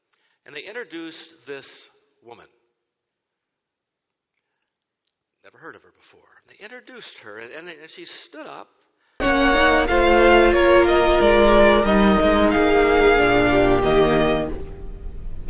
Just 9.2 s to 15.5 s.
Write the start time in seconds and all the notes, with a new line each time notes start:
9.20 A#3 C#4 C#5 F#5
9.54 D#4
9.87 A3 F4 C5 F5
10.52 A#3 A#4 C#5
10.87 D#5
11.20 G#3 D5
11.84 G3 D#4 D#5
12.22 G#3
12.50 A#3 G#4 F5
13.16 A#2 D4
13.49 G4
13.83 D#3 A#3 D#5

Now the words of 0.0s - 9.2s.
and they introduced this woman. Never heard of her before. They introduced her, and, and she stood up,